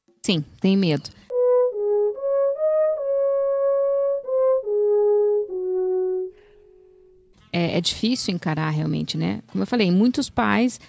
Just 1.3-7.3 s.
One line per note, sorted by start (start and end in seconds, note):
1.30 1.71 B4
1.71 2.13 G#4
2.14 2.55 C#5
2.55 2.97 D#5
2.97 4.23 C#5
4.24 4.63 C5
4.63 5.47 G#4
5.48 6.32 F#4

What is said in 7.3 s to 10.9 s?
É, é, difícil encarar realmente, né? Como eu falei, muitos pais.